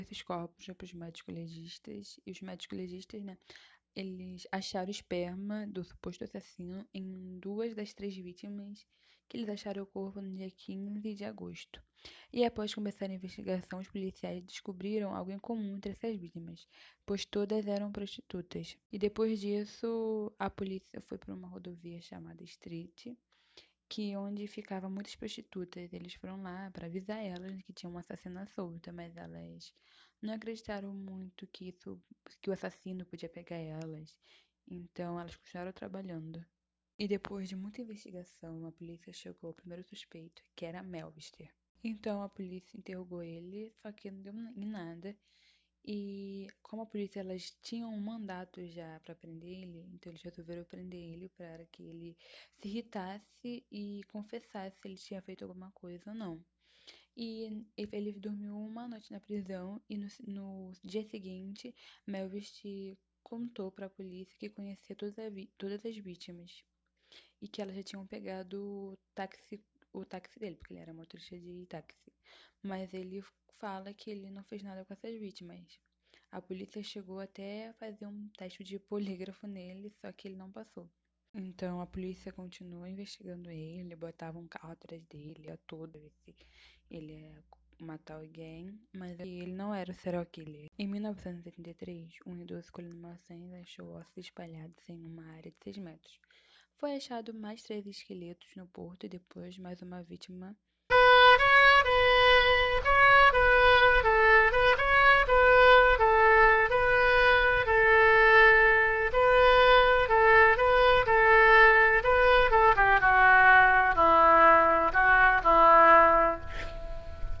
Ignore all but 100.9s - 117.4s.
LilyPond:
\new Staff \with { instrumentName = "oboe" } { \time 4/4 \tempo 4 = 124 b'4 cis''4 b'2 | cis''4 b'4. a'4 b'8 | cis''4 b'4. a'4. | b'2 a'2~ |
a'4 b'2 a'4 | b'4 a'2 b'4 | a'8 g'8 fis'2 e'4~ | e'4 fis'4 e'2 | }